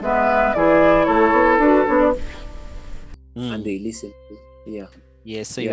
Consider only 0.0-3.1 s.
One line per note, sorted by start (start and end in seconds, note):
0.00 0.53 G#3
0.00 0.55 B3
0.00 0.56 B4
0.00 0.53 E5
0.53 1.07 E3
0.53 1.61 E4
0.53 1.06 G#4
0.53 1.04 D5
1.04 1.32 A3
1.04 2.11 A4
1.04 1.56 C#5
1.32 1.58 B3
1.58 1.84 D4
1.58 1.86 F#4
1.58 1.86 B4
1.86 2.14 B3
1.86 2.12 D4
1.86 1.99 C#5
1.99 2.12 D5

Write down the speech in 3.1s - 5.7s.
Mm. and they listen. Yeah. yes so yeah.